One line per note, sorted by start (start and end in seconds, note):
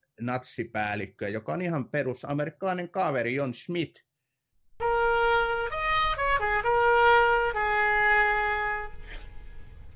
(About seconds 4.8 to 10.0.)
4.80 5.70 A#4
5.70 6.16 D#5
6.17 6.39 C#5
6.39 6.63 G#4
6.63 7.54 A#4
7.54 8.92 G#4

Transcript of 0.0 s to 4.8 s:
natsipäällikköä, joka on ihan perus amerikkalainen kaveri, John Smith,